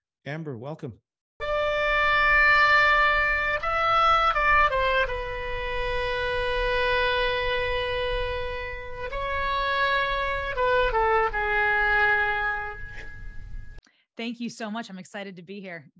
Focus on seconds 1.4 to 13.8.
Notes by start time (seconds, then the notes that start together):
1.40 D5
3.62 E5
4.34 D5
4.70 C5
5.07 B4
9.11 C#5
10.56 B4
10.92 A4
11.32 G#4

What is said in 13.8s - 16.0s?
Thank you so much. I'm excited to be here.